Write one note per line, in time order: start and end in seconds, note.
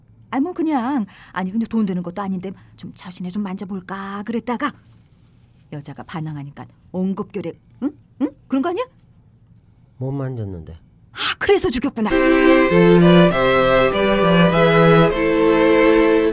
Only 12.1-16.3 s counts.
12.10 12.68 C4
12.10 12.69 E4
12.10 12.70 G4
12.10 12.99 C5
12.69 13.30 F3
12.69 13.30 F4
12.69 13.00 A4
13.00 13.31 B4
13.00 13.31 D5
13.30 13.91 C3
13.30 14.52 G4
13.30 13.90 C5
13.30 13.92 E5
13.90 14.22 G3
13.90 15.12 B4
13.90 14.52 D5
14.22 14.51 F3
14.51 15.11 E3
14.51 15.12 G#4
14.51 15.09 E5
15.09 16.32 A3
15.09 16.33 E4
15.09 16.33 A4
15.09 16.30 C5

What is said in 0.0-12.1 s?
아니 뭐 그냥 아니 근데 돈 드는 것도 아닌데 좀 자신에 좀 만져볼까 그랬다가 여자가 반항하니까 옹급결에 응? 응? 그런 거 아니야? 못 만졌는데. 아, 그래서 죽였구나.